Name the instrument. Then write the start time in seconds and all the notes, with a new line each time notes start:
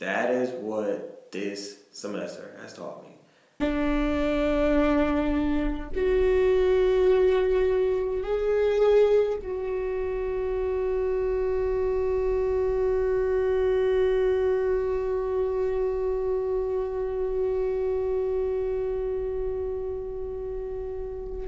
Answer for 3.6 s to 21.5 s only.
viola
3.60 D4
5.94 F#4
8.23 G#4
9.42 F#4